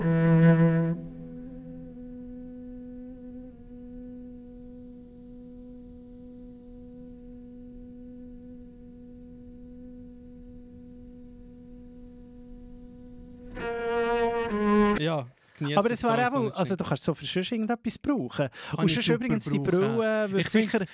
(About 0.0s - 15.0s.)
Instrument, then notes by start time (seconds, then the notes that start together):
cello
0.00 E3
0.92 B3
13.60 A#3
14.49 G#3